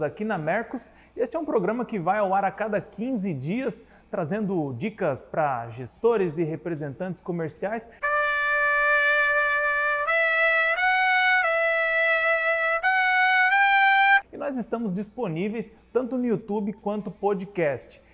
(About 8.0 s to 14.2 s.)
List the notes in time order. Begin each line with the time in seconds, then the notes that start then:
8.02 D5
10.06 E5
10.76 F#5
11.43 E5
12.82 F#5
13.50 G5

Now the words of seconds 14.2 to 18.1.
e nós estamos disponíveis tanto no YouTube quanto podcast.